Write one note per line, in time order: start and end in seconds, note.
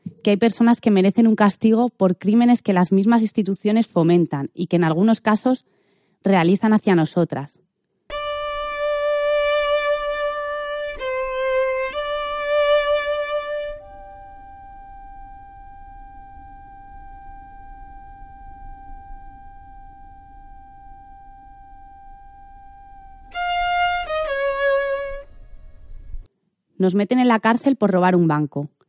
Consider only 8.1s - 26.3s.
8.10 10.96 D5
10.99 11.92 C5
11.92 13.79 D5
13.79 23.31 G5
23.34 24.05 F5
24.06 24.27 D#5
24.27 25.22 C#5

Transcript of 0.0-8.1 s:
que hay personas que merecen un castigo por crímenes que las mismas instituciones fomentan y que en algunos casos realizan hacia nosotras.